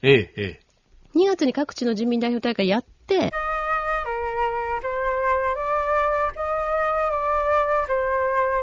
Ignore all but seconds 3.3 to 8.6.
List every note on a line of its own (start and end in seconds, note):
3.31 4.04 D#5
4.04 4.80 A#4
4.83 5.55 C5
5.55 6.31 D5
6.35 7.10 D#5
7.10 7.86 D5
7.88 8.62 C5